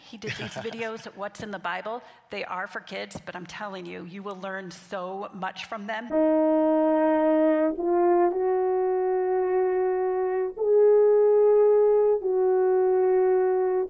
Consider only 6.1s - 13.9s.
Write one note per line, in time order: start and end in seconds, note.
6.10 7.75 D#4
7.77 8.31 F4
8.31 10.53 F#4
10.56 12.21 G#4
12.21 13.87 F#4